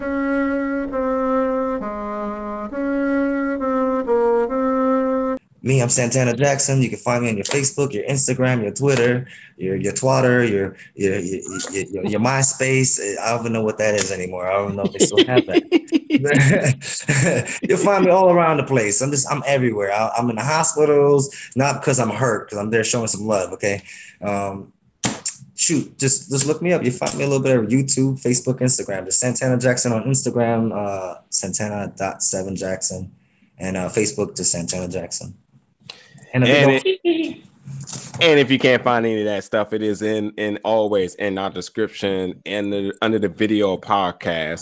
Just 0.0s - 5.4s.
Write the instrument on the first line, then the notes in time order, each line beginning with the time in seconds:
bassoon
0.00 C#4
0.91 C4
1.80 G#3
2.70 C#4
3.59 C4
4.05 A#3
4.48 C4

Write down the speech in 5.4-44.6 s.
Me, I'm Santana Jackson. You can find me on your Facebook, your Instagram, your Twitter, your your Twitter, your your your, your, your, MySpace. I don't even know what that is anymore. I don't know if they still have that. You'll find me all around the place. I'm just I'm everywhere. I, I'm in the hospitals, not because I'm hurt, because I'm there showing some love. Okay. Um, shoot, just just look me up. You find me a little bit of YouTube, Facebook, Instagram. Just Santana Jackson on Instagram, uh, Santana.7 Jackson, and uh, Facebook to Santana Jackson. And, a And ol- And if you can't find any of that stuff, it is in in always in our description and the, under the video podcast.